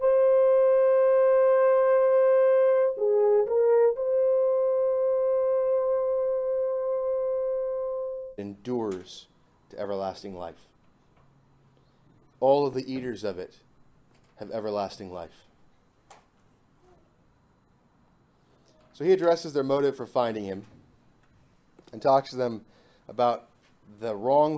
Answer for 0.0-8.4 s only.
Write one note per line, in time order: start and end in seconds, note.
0.00 2.95 C5
2.97 3.46 G#4
3.46 3.96 A#4
3.96 8.38 C5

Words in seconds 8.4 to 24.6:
endures to everlasting life. All of the eaters of it have everlasting life. So he addresses their motive for finding him and talks to them about the wrong